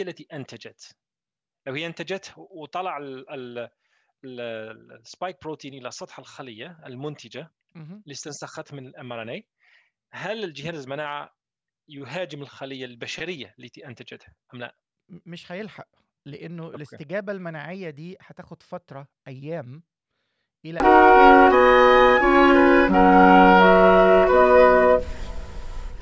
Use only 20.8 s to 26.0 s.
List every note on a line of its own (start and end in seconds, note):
20.80 21.15 D#4
20.80 22.19 F#4
20.80 21.51 A#4
20.80 21.50 F#5
21.15 21.49 C#4
21.49 22.19 B3
21.49 22.20 D#5
21.49 22.89 G#5
22.19 22.88 C#4
22.19 22.87 F4
22.19 22.54 C#5
22.54 22.89 B4
22.87 24.27 F#3
22.87 23.57 C#4
22.87 24.27 A#4
22.87 23.59 F#5
23.58 24.98 F#4
23.58 24.29 E5
24.27 24.99 B3
24.27 24.97 B4
24.27 25.01 D#5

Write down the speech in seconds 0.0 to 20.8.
التي أنتجت. لو هي أنتجت وطلع ال- ال- ال- ال spike protein إلى سطح الخلية المنتجة مهم. اللي استنسخت من ال mRNA هل الجهاز المناعة يهاجم الخلية البشرية التي أنتجتها أم لا؟ م- مش هيلحق لأنه okay. الاستجابة المناعية دي هتاخد فترة أيام إلى